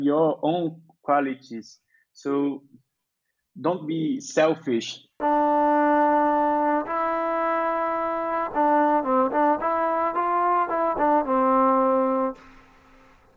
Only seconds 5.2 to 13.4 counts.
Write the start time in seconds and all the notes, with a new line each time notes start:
5.20 D4
6.86 E4
8.54 D4
9.03 C4
9.31 D4
9.60 E4
10.14 F4
10.68 E4
10.97 D4
11.25 C4